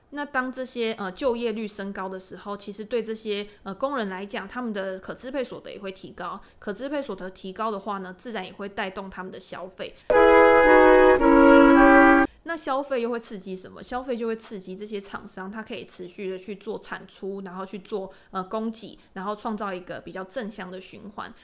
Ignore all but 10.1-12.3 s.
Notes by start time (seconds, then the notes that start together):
10.10 E4 G#4 B4
10.64 D#4 F#4
11.18 C#4 E4 A#4 C#5
11.75 G4